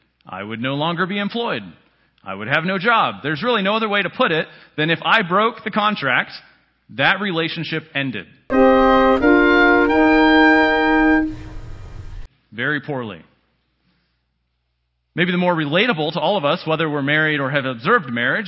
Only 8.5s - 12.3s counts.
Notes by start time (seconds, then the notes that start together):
8.50 C4 G4 C5 D#5
9.20 D4 F4 A#4 F5
9.88 D#4 G5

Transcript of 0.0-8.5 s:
I would no longer be employed. I would have no job. There's really no other way to put it than if I broke the contract, that relationship ended